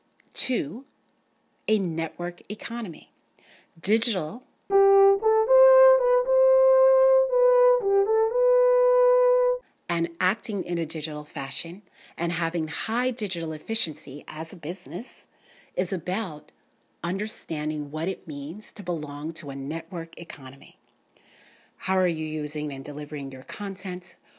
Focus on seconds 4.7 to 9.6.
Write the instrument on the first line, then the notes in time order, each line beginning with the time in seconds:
horn
4.70 G4
5.21 A4
5.47 C5
5.99 B4
6.25 C5
7.29 B4
7.81 G4
8.06 A4
8.30 B4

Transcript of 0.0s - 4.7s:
to a network economy. Digital